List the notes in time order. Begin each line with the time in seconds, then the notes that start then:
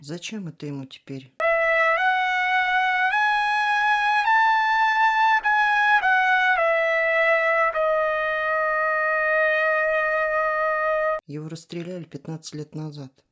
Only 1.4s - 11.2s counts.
1.40 E5
1.97 F#5
3.11 G#5
4.25 A5
5.43 G#5
6.02 F#5
6.57 E5
7.74 D#5